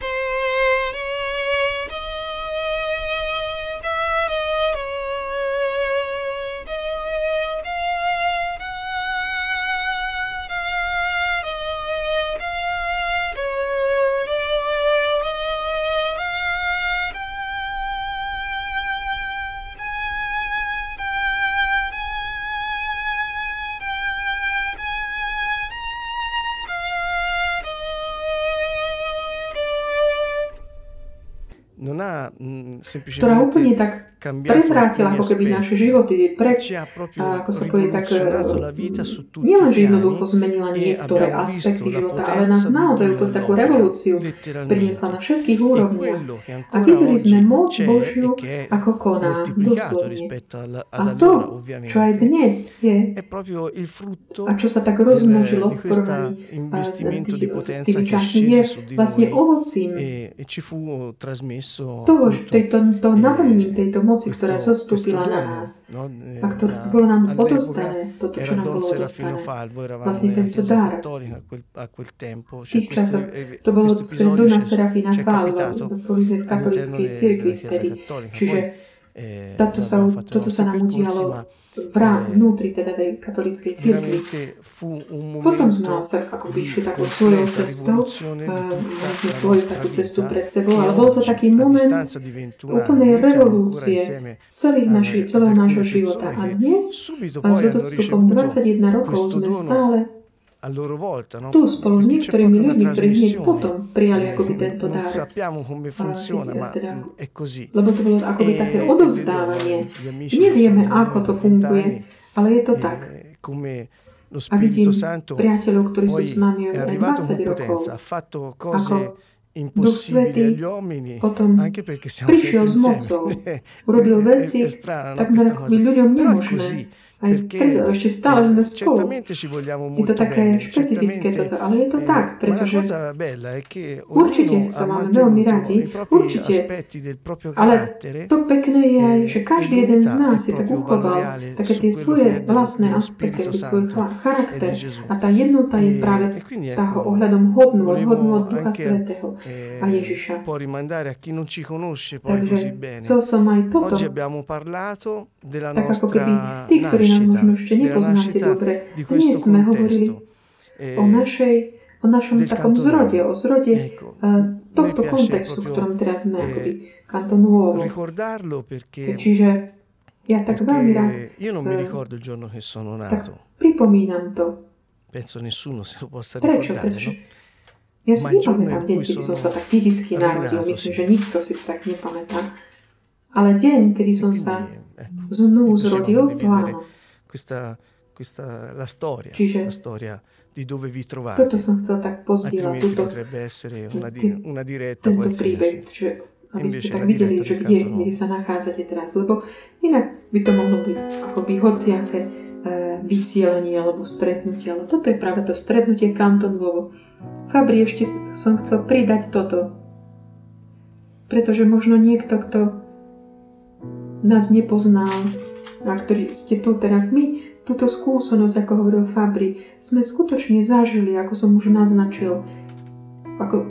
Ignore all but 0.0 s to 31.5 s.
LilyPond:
\new Staff \with { instrumentName = "violin" } { \time 4/4 \tempo 4 = 63 c''4 cis''4 dis''2 | e''8 dis''8 cis''2 dis''4 | f''4 fis''2 f''4 | dis''4 f''4 cis''4 d''4 |
dis''4 f''4 g''2~ | g''8. gis''4~ gis''16 g''4 gis''4~ | gis''4 g''4 gis''4 ais''4 | f''4 dis''2 d''4 | }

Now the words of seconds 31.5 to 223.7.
Non ha mh, ktorá úplne tak prevrátila ako keby naše životy, pre, ci ha proprio a ako sa povie, tak rivoluzionato la vita su tutti i nielen, že piani jednoducho zmenila e niektoré aspekty života, ale nás naozaj úplne takú all'opera, revolúciu priniesla na všetkých E úrovniach. A videli sme moc Božiu, e ako koná, doslovne. A to, čo aj dnes je, frutto a čo sa tak rozmnožilo v porovnaní s tými časmi, je vlastne ovocím e, e toho, appunto, tejto, eh, naplnením tejto moci, ktorá zostúpila na nás. no, eh, A ktoré bolo nám odovzdané, toto, čo nám bolo eravamo Vlastne tento dar. V tých časoch eh, to bolo è- Serafina Falva, boli sme v katolíckej cirkvi vtedy. Čiže Poi, eh, táto sa, toto sa nám udialo v eh, vnútri teda tej katolíckej cirkvi. Potom sme sa ako vyšli takou svojou cestou, mali sme la svoju takú cestu pred sebou, e ale bol to taký moment distanza di 21 úplnej revolúcie celých naši, celého nášho života. A dnes, s odstupom ricevuto 21 rokov sme stále a loro volta, no? tu spolu s Perché c'è niektorými proprio una ľuďmi, ktorí hneď trasmissione. potom prijali Eh, akoby tento non dar. sappiamo come funziona, sì, ma teda- mm, è così. Lebo to bolo akoby E také vedo odovzdávanie. gli amici che Nevieme, sono ako to da 20 funguje, anni, ale je to tak. eh, come lo A vidím Spirito Santo priateľov, ktorí sú poi s nami è aj arrivato con 20 rokov. potenza, ha fatto cose Ako impossibili Duch Svätý agli uomini, potom anche perché siamo prišiel sempre s mocou. insieme. Urobil È- veci è strana, no, takmer questa akoby cosa. ľuďom Però è nemožné. Preto, ešte stále sme eh, spolu. ci vogliamo Je to také špecifické toto, ale je to eh, tak, pretože Určite sa máme veľmi radi, určite. Ale to pekné je aj, eh, že e každý jeden z nás si tak uchoval také tie svoje vlastné aspekty, svoj e charakter. Gesù. A tá jednota je E- práve e tá ohľadom hodnú, hodnú od Ducha Svetého eh, a Ježiša. Takže chcel som aj toto, tak ako keby tí, ktorí nás nascita, možno ešte nepoznáte dobre, questo sme hovorili o našej o našom takom canto zrode, o zrode eh, tohto kontextu, v ktorom teraz sme, eh, akoby kanto nuovo. Čiže ja tak veľmi rád tak pripomínam to. Penso nessuno se lo possa Prečo? ricordare, Prečo? no? Ja si nepamätám deň, kedy som sa tak fyzicky narodil. Myslím, že nikto si to tak nepamätá. Ale deň, kedy som sa znovu zrodil, to áno. Questa, questa la storia, Čiže- la storia di dove vi trovate. som chcel tak pozdieľať, túto, potrebbe essere una, di- una diretta tento príbeh. Čiže aby ste tak videli, že kde, kde sa nachádzate teraz. Lebo inak by to mohlo byť akoby hociaké e, vysielanie alebo stretnutie. Ale toto je práve to stretnutie kantonovo. Fabri, ešte som chcel pridať toto. Pretože možno niekto, kto nás nepoznal, a ktorý ste tu teraz my, túto skúsenosť, ako hovoril Fabri, sme skutočne zažili, ako som už naznačil, ako,